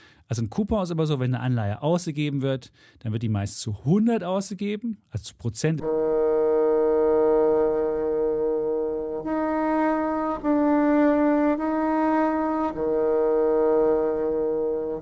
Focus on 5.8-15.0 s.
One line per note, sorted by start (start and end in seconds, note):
5.80 9.24 D#3
9.24 10.39 D#4
10.42 11.57 D4
11.57 12.73 D#4
12.74 15.02 D#3